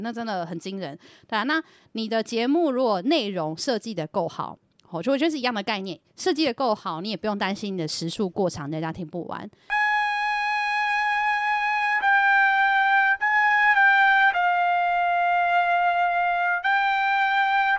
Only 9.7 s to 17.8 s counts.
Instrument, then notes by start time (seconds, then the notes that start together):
trumpet
9.70 G#5
12.01 G5
13.20 G#5
13.75 G5
14.33 F5
16.63 G5